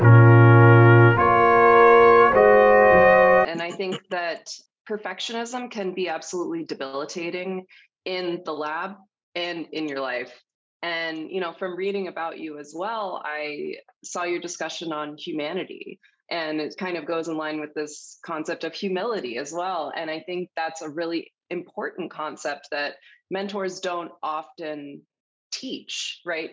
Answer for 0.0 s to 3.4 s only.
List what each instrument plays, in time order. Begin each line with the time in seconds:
0.00 tuba A#2, trombone C#4, horn F4, trumpet A#4
1.16 tuba A#3, trombone F4, horn A#4, trumpet C#5
2.30 tuba G#3, trombone F#4, horn C5, trumpet D#5
2.91 tuba F#3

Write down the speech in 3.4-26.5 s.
And I think that perfectionism can be absolutely debilitating in the lab and in your life. And, you know, from reading about you as well, I saw your discussion on humanity. And it kind of goes in line with this concept of humility as well. And I think that's a really important concept that mentors don't often teach right?